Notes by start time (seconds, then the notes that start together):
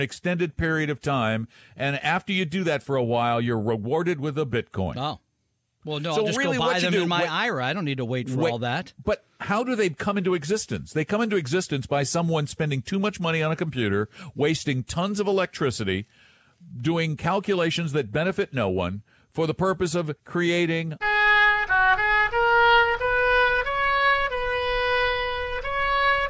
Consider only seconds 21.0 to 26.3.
21.01 G#4
21.68 F#4
21.97 G#4
22.32 A#4
23.00 B4
23.64 C#5
24.30 B4
25.63 C#5